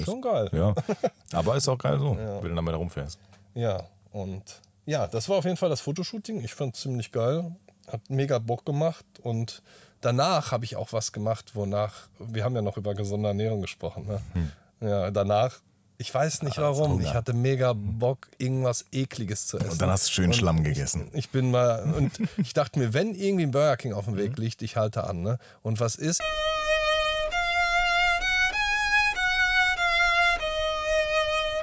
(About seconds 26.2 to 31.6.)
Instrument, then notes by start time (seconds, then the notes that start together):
violin
26.20 D#5
27.31 F5
28.20 F#5
28.52 G#5
29.15 F#5
29.76 F5
30.39 D#5